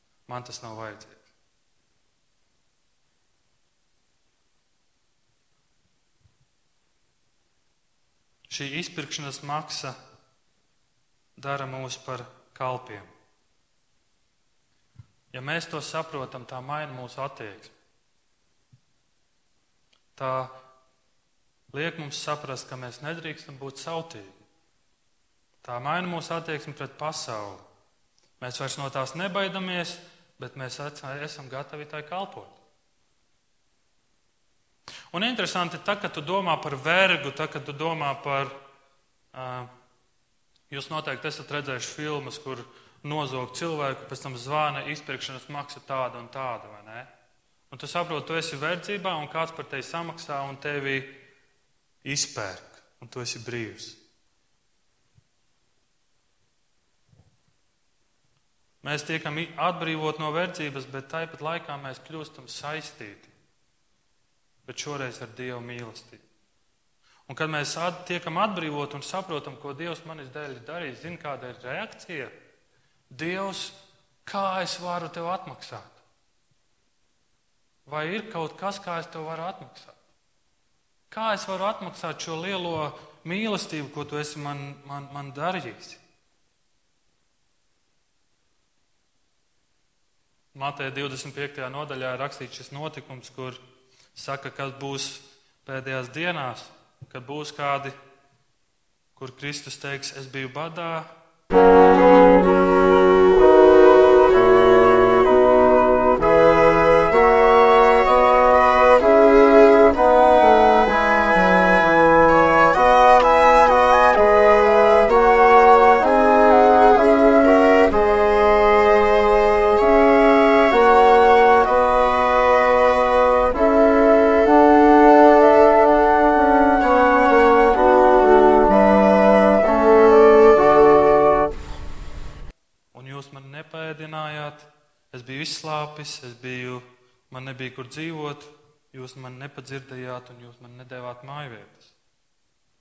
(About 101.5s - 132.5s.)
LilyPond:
<<
  \new Staff \with { instrumentName = "flute" } { \time 4/4 \tempo 4 = 64 fis'8 gis'8 ais'4 b'4 cis''4 | b'4 e''2 dis''4 | e''4 fis''4 gis''2 | fis''8 gis''8 fis''16 gis''16 dis''8 e''8 fis''4 gis''8 |
fis''8 e''4 dis''2 e''8~ | e''8 fis''4 dis''2 e''8~ | e''8 fis''4 e''8 fis''2~ | fis''4 e''4. d''4. | }
  \new Staff \with { instrumentName = "viola" } { \time 4/4 cis'4 fis'2.~ | fis'4 b'4 cis''4. b'8 | gis'4 b'2~ b'8 cis''8 | dis''8 e''8 dis''8 b'4 cis''4 gis'8~ |
gis'4 ais'8 c''2 cis''8~ | cis''4. b'2 a'8~ | a'2. cis''4 | fis'4 b'4 a'2 | }
  \new Staff \with { instrumentName = "trombone" } { \time 4/4 ais8 b8 cis'4 dis'4 e'4 | dis'4 gis'4 fis'2 | e'4 dis'4 e'2 | fis'8 e'8 fis'8 gis'4 fis'4 dis'8~ |
dis'8 e'8 fis'8 gis'2~ gis'8~ | gis'8 fis'2. e'8~ | e'8 d'2~ d'8 cis'4 | d'2 cis'4 fis'4 | }
  \new Staff \with { instrumentName = "bassoon" } { \time 4/4 fis2 dis4 ais,4 | b,4 e4 ais4 b4 | cis'4 b8 a8 gis8 fis8 e4 | b4. gis4 ais4 c'8~ |
c'8 cis'4 gis2 cis'8~ | cis'8 ais4 b2 cis'8~ | cis'8 d'2 cis'8 b8 ais8 | b8 a8 g4 a4 d4 | }
>>